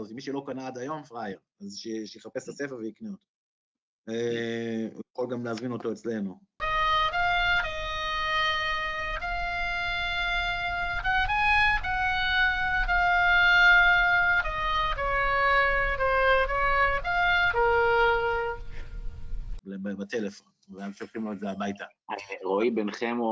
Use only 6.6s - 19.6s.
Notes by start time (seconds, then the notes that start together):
6.60 D#5
7.12 F5
7.63 D#5
9.20 F5
11.03 F#5
11.27 G#5
11.83 F#5
12.87 F5
14.43 D#5
14.96 C#5
15.98 C5
16.47 C#5
17.03 F5
17.54 A#4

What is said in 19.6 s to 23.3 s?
בטלפון, והם שולחים לו את זה הביתה. רועי בן חמו